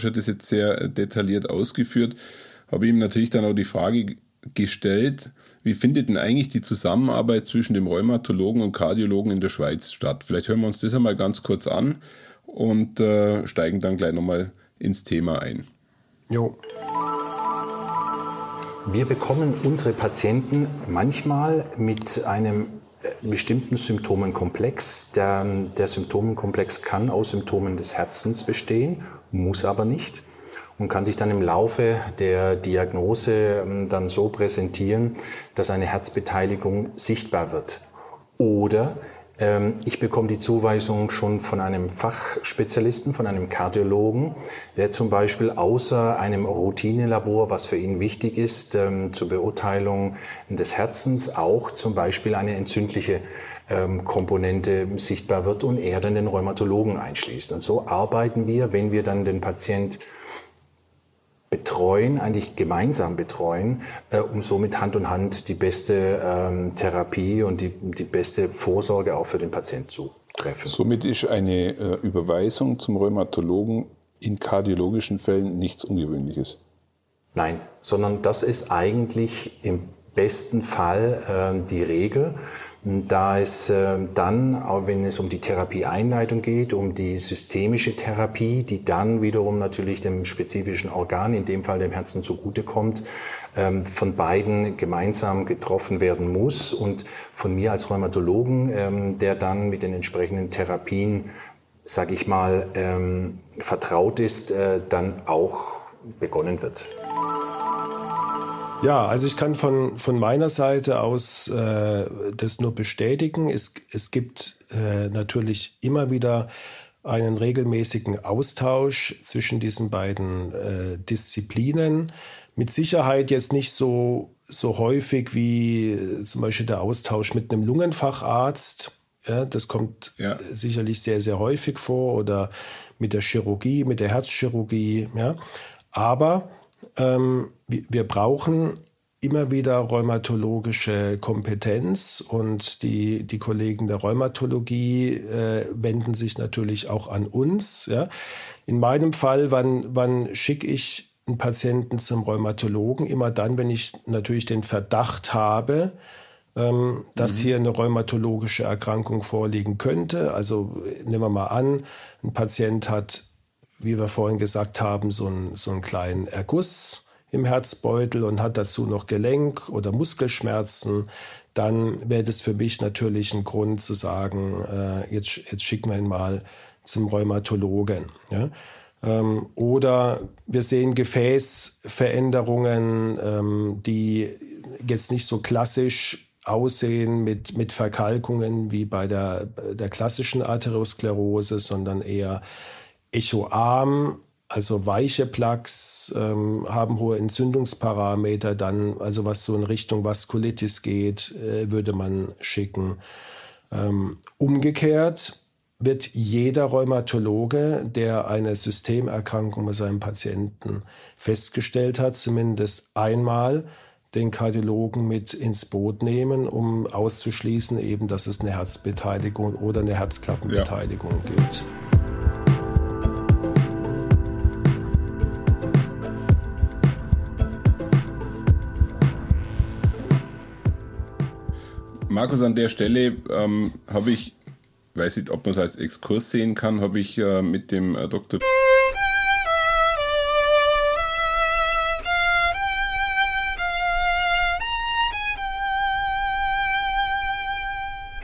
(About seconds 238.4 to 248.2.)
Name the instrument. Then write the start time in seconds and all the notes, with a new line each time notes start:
violin
238.40 C5
238.94 G5
239.45 E5
239.96 D5
240.96 E5
242.05 F5
242.53 G5
243.57 F5
244.60 A#5
245.11 G#5
245.36 G5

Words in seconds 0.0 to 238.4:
ja das jetzt sehr detailliert ausgeführt, habe ich ihm natürlich dann auch die Frage gestellt, wie findet denn eigentlich die Zusammenarbeit zwischen dem Rheumatologen und Kardiologen in der Schweiz statt? Vielleicht hören wir uns das einmal ganz kurz an und äh, steigen dann gleich nochmal ins Thema ein. Jo. Wir bekommen unsere Patienten manchmal mit einem äh, bestimmten Symptomenkomplex. Der, der Symptomenkomplex kann aus Symptomen des Herzens bestehen, muss aber nicht und kann sich dann im Laufe der Diagnose ähm, dann so präsentieren, dass eine Herzbeteiligung sichtbar wird. Oder ähm, ich bekomme die Zuweisung schon von einem Fachspezialisten, von einem Kardiologen, der zum Beispiel außer einem Routinelabor, was für ihn wichtig ist, ähm, zur Beurteilung des Herzens auch zum Beispiel eine entzündliche Komponente sichtbar wird und er dann den Rheumatologen einschließt. Und so arbeiten wir, wenn wir dann den Patient betreuen, eigentlich gemeinsam betreuen, äh, um somit Hand in Hand die beste ähm, Therapie und die, die beste Vorsorge auch für den Patienten zu treffen. Somit ist eine äh, Überweisung zum Rheumatologen in kardiologischen Fällen nichts Ungewöhnliches. Nein, sondern das ist eigentlich im besten Fall äh, die Regel. Da es äh, dann, auch wenn es um die Therapieeinleitung geht, um die systemische Therapie, die dann wiederum natürlich dem spezifischen Organ, in dem Fall dem Herzen zugutekommt, ähm, von beiden gemeinsam getroffen werden muss und von mir als Rheumatologen, ähm, der dann mit den entsprechenden Therapien, sage ich mal, ähm, vertraut ist, äh, dann auch begonnen wird. Ja, also ich kann von, von meiner Seite aus äh, das nur bestätigen. Es, es gibt äh, natürlich immer wieder einen regelmäßigen Austausch zwischen diesen beiden äh, Disziplinen. Mit Sicherheit jetzt nicht so, so häufig wie äh, zum Beispiel der Austausch mit einem Lungenfacharzt. Ja, das kommt ja. sicherlich sehr, sehr häufig vor oder mit der Chirurgie, mit der Herzchirurgie. Ja. Aber ähm, wir brauchen immer wieder rheumatologische Kompetenz und die, die Kollegen der Rheumatologie äh, wenden sich natürlich auch an uns. Ja. In meinem Fall, wann, wann schicke ich einen Patienten zum Rheumatologen? Immer dann, wenn ich natürlich den Verdacht habe, ähm, dass mhm. hier eine rheumatologische Erkrankung vorliegen könnte. Also nehmen wir mal an, ein Patient hat wie wir vorhin gesagt haben, so, ein, so einen kleinen Erguss im Herzbeutel und hat dazu noch Gelenk- oder Muskelschmerzen, dann wäre das für mich natürlich ein Grund zu sagen, äh, jetzt, jetzt schicken wir ihn mal zum Rheumatologen. Ja? Ähm, oder wir sehen Gefäßveränderungen, ähm, die jetzt nicht so klassisch aussehen mit, mit Verkalkungen wie bei der, der klassischen Arteriosklerose, sondern eher echoarm, also weiche Plaques ähm, haben hohe Entzündungsparameter, dann, also was so in Richtung Vaskulitis geht, äh, würde man schicken. Ähm, umgekehrt wird jeder Rheumatologe, der eine Systemerkrankung bei seinem Patienten festgestellt hat, zumindest einmal den Kardiologen mit ins Boot nehmen, um auszuschließen eben, dass es eine Herzbeteiligung oder eine Herzklappenbeteiligung ja. gibt. Markus, an der Stelle ähm, habe ich, weiß nicht, ob man es als Exkurs sehen kann, habe ich äh, mit dem äh, Dr.